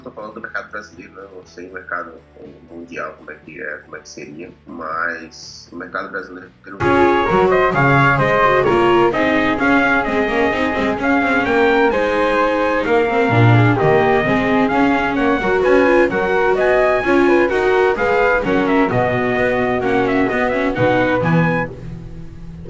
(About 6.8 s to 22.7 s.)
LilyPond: <<
  \new Staff \with { instrumentName = "trumpet" } { \time 4/4 \tempo 4 = 129 cis''4. dis''8 f''4 dis''4 | cis''4 dis''4 f''4 dis''4~ | dis''4 f''4 g''4 gis''4~ | gis''4 f''2 dis''4~ |
dis''4 f''4 fis''4 gis''4 | fis''4 gis''2 fis''4 | f''4 fis''8 e''8 dis''2 | fis''8 e''8 dis''8 e''8 fis''4 gis''4 | }
  \new Staff \with { instrumentName = "flute" } { \time 4/4 gis'4 ais'8 c''8 cis''4 c''4 | ais'4 gis'2.~ | gis'2 ais'4 c''4~ | c''4 ais'4. gis'8 g'4 |
gis'2 cis''8 ais'8 b'4 | ais'4 dis''4 cis''8 b'8 ais'4 | b'4 ais'4 fis'2~ | fis'2 b'2 | }
  \new Staff \with { instrumentName = "viola" } { \time 4/4 f'4 fis'4 gis'4. fis'8 | f'4 dis'4 cis'4 c'8 cis'8 | dis'8 c'8 cis'2 dis'4~ | dis'4. c'8 d'4 ais4 |
c'4 cis'4. fis'4 f'8 | fis'2 f'4 fis'4 | gis'4 cis'4 b2 | cis'4 b8 cis'8 dis'4 b4 | }
  \new Staff \with { instrumentName = "double bass" } { \time 4/4 cis'4 fis4 cis4 gis4 | ais4 c'4 cis'4 gis8 ais8 | c'8 gis8 cis'8 c'8 ais4 gis4~ | gis4 ais4 ais,4 dis4 |
gis4 cis'4 ais8 fis8 cis'4 | fis4 b4 cis'4 dis'4 | gis4 fis4 b,4 b4 | ais4 b4 b,4 e4 | }
>>